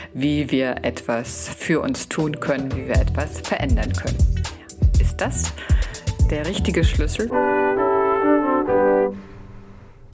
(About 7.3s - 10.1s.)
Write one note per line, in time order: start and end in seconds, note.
7.30 7.75 B3
7.30 7.75 D4
7.30 8.44 G4
7.30 7.77 B4
7.75 8.21 C#4
7.75 8.21 E4
7.75 8.67 A4
8.21 8.66 D4
8.21 8.41 D4
8.41 8.64 C4
8.41 8.68 F#4
8.66 9.13 G3
8.66 9.11 B3
8.66 9.13 D4
8.66 9.12 G4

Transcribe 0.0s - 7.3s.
wie wir etwas für uns tun können, wie wir etwas verändern können? Ist das der richtige Schlüssel